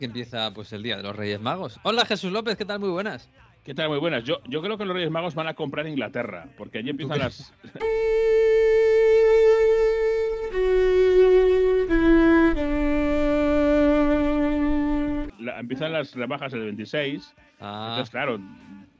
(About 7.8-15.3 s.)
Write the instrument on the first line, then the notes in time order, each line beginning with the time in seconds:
viola
7.80 A4
10.51 F#4
11.88 E4
12.55 D4